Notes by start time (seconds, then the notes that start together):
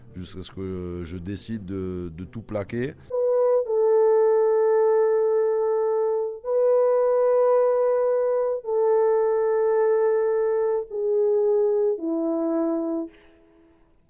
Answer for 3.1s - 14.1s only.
3.10 B4
3.66 A4
6.43 B4
8.64 A4
10.90 G#4
11.98 E4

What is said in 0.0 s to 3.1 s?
jusqu'à ce que je décide de, tout plaquer